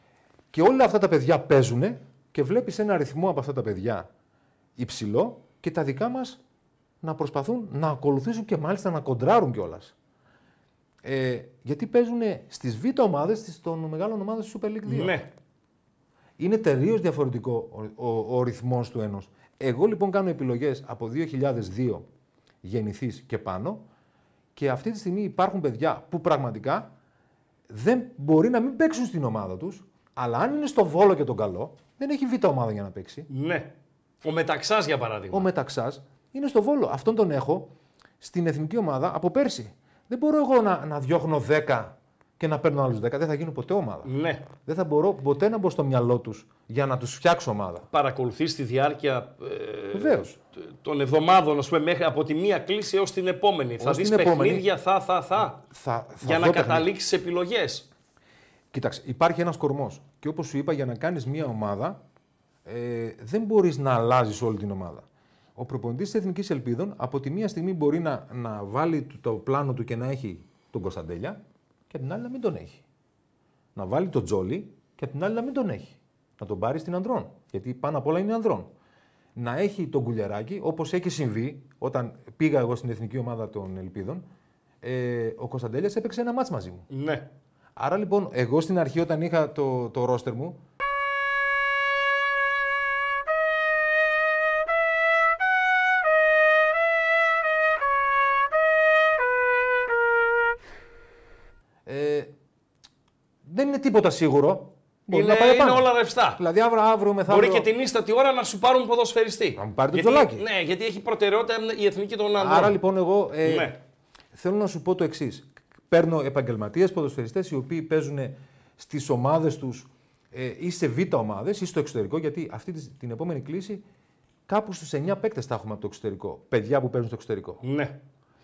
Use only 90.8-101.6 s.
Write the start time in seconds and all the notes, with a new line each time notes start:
90.80 C#5
93.26 D#5
94.67 E5
95.39 F#5
96.03 D#5
96.73 E5
97.42 D#5
97.80 C#5
98.51 D#5
99.18 B4
99.88 A#4